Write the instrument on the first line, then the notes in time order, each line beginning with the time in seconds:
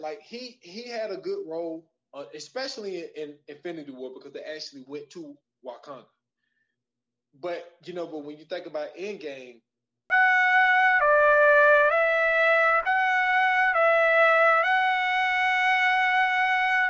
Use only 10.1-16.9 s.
trumpet
10.10 F#5
11.00 D5
11.90 E5
12.85 F#5
13.74 E5
14.63 F#5